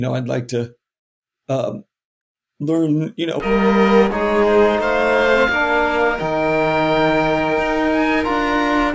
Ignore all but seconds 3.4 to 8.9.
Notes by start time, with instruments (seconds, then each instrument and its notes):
3.40 cello G3, trombone A#3, violin A#4, oboe D#5
4.10 cello G#3, trombone D#4, violin G#4, oboe C#5
4.46 oboe C5
4.79 cello A3, violin C5, oboe F5
5.33 trombone C4
5.49 cello A#3, trombone D4, violin A#4
6.18 cello D#3, trombone D#4, oboe G5
7.57 cello D#4
7.91 oboe G#5
8.23 cello D4, trombone F4, oboe A#5